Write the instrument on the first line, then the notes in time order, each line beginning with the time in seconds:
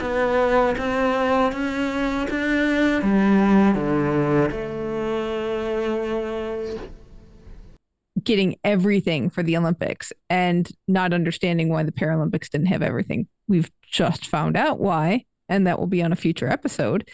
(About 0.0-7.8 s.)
cello
0.00 B3
0.77 C4
1.52 C#4
2.30 D4
3.02 G3
3.75 D3
4.51 A3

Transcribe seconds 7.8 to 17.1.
getting everything for the Olympics and not understanding why the Paralympics didn't have everything. We've just found out why, and that will be on a future episode.